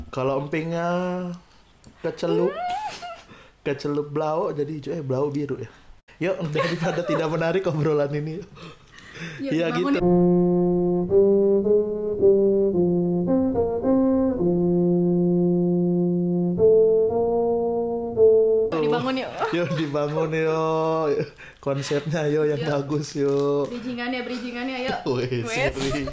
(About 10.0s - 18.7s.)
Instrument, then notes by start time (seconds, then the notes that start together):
tuba
10.00 F3
11.08 G3
11.63 G#3
12.20 G3
12.73 F3
13.27 C4
13.54 A#3
13.83 C4
14.39 F3
16.57 A3
17.09 A#3
18.15 A3